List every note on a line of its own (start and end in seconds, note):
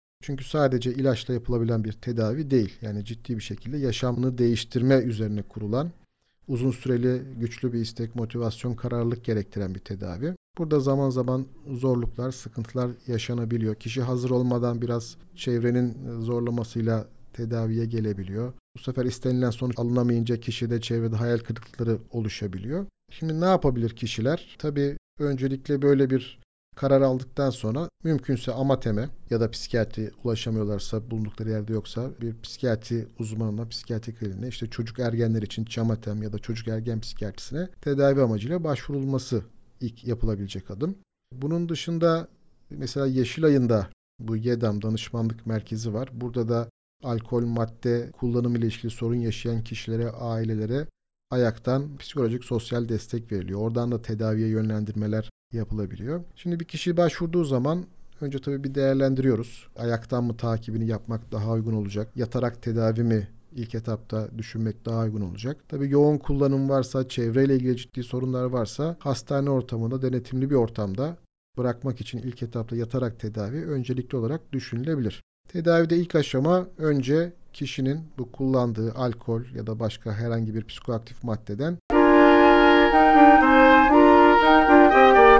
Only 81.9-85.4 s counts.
81.90 82.90 D4
81.90 82.91 F4
81.90 83.41 A#4
81.90 82.92 G#5
82.91 83.14 D#4
82.91 83.91 D#4
82.91 83.42 G5
83.14 83.39 D4
83.40 83.87 C4
83.40 83.91 C5
83.40 83.92 G#5
83.87 84.37 D4
83.87 84.38 F4
83.87 84.42 A#5
83.93 84.89 A#4
84.38 84.63 D#4
84.38 84.66 D#4
84.45 85.40 G5
84.67 84.92 D4
84.67 84.90 F4
84.89 85.16 C4
84.89 85.40 G4
84.89 85.14 D#5
85.14 85.40 A#3
85.14 85.39 D5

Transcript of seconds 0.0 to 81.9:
Çünkü sadece ilaçla yapılabilen bir tedavi değil. Yani ciddi bir şekilde yaşamını değiştirme üzerine kurulan uzun süreli güçlü bir istek, motivasyon, kararlılık gerektiren bir tedavi. Burada zaman zaman zorluklar, sıkıntılar yaşanabiliyor. Kişi hazır olmadan biraz çevrenin zorlamasıyla tedaviye gelebiliyor. Bu sefer istenilen sonuç alınamayınca kişide çevrede hayal kırıklıkları oluşabiliyor. Şimdi ne yapabilir kişiler? Tabii öncelikle böyle bir karar aldıktan sonra mümkünse amateme ya da psikiyatri ulaşamıyorlarsa bulundukları yerde yoksa bir psikiyatri uzmanına, psikiyatri kliniğine işte çocuk ergenler için çamatem ya da çocuk ergen psikiyatrisine tedavi amacıyla başvurulması ilk yapılabilecek adım. Bunun dışında mesela Yeşilay'ında bu YEDAM danışmanlık merkezi var. Burada da alkol madde kullanımı ile ilgili sorun yaşayan kişilere, ailelere ayaktan psikolojik sosyal destek veriliyor. Oradan da tedaviye yönlendirmeler yapılabiliyor. Şimdi bir kişi başvurduğu zaman önce tabii bir değerlendiriyoruz. Ayaktan mı takibini yapmak daha uygun olacak? Yatarak tedavi mi ilk etapta düşünmek daha uygun olacak. Tabii yoğun kullanım varsa, çevreyle ilgili ciddi sorunlar varsa hastane ortamında denetimli bir ortamda bırakmak için ilk etapta yatarak tedavi öncelikli olarak düşünülebilir. Tedavide ilk aşama önce kişinin bu kullandığı alkol ya da başka herhangi bir psikoaktif maddeden